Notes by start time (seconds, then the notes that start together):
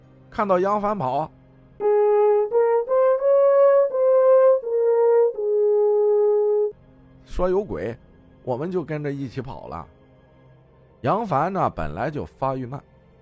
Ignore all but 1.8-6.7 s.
1.80 G#4
2.51 A#4
2.87 C5
3.18 C#5
3.90 C5
4.62 A#4
5.34 G#4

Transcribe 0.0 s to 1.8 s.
看到杨帆跑，